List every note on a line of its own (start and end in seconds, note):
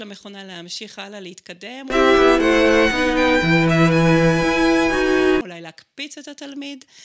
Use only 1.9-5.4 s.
1.90 2.15 C4
1.90 2.91 E4
1.90 2.39 G4
1.90 2.39 E5
2.17 2.39 B3
2.39 2.90 A3
2.39 2.90 C5
2.39 3.15 F#5
2.90 3.41 B3
2.90 3.40 D#4
2.90 5.41 B4
3.16 3.66 G5
3.40 4.42 E3
3.40 4.90 E4
3.69 3.91 E5
3.91 5.41 G#5
4.42 4.90 E4
4.90 5.41 D#4
4.90 5.40 F#4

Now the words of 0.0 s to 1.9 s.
למכונה להמשיך הלאה להתקדם,